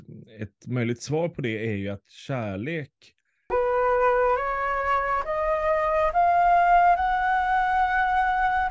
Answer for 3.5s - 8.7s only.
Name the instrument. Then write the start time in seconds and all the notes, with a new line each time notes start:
flute
3.50 B4
4.36 C#5
5.24 D#5
6.13 F5
6.96 F#5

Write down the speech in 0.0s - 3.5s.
ett möjligt svar på det är ju att kärlek